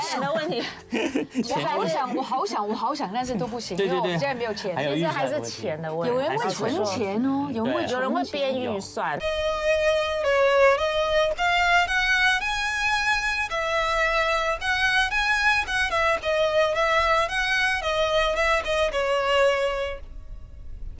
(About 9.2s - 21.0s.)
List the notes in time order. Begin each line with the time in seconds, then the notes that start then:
9.20 D#5
10.23 C#5
10.77 D#5
11.37 F5
11.87 F#5
12.40 G#5
13.50 E5
14.61 F#5
15.10 G#5
15.67 F#5
15.90 E5
16.22 D#5
16.75 E5
17.28 F#5
17.81 D#5
18.35 E5
18.64 D#5
18.91 C#5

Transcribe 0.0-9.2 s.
钱的问题。我好想，我好想，我好想，但是都不行。对对对，现在没有钱。其实还是钱的问题。有人会存钱哦，有人会有人会编预算。